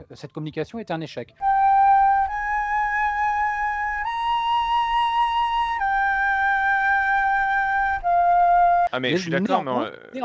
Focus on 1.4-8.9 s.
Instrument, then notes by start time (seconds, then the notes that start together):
flute
1.40 G5
2.27 G#5
4.04 A#5
5.78 G5
8.02 F5